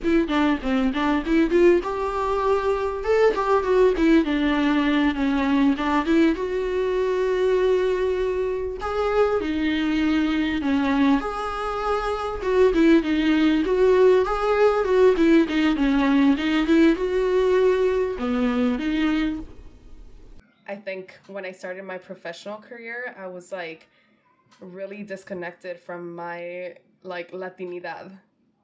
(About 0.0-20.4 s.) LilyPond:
\new Staff \with { instrumentName = "viola" } { \time 4/4 \tempo 4 = 99 e'8 d'8 c'8 d'8 e'8 f'8 g'4~ | g'4 a'8 g'8 fis'8 e'8 d'4~ | d'8 cis'4 d'8 e'8 fis'4.~ | fis'2~ fis'8 gis'4 dis'8~ |
dis'4. cis'4 gis'4.~ | gis'8 fis'8 e'8 dis'4 fis'4 gis'8~ | gis'8 fis'8 e'8 dis'8 cis'4 dis'8 e'8 | fis'2 b4 dis'4 | }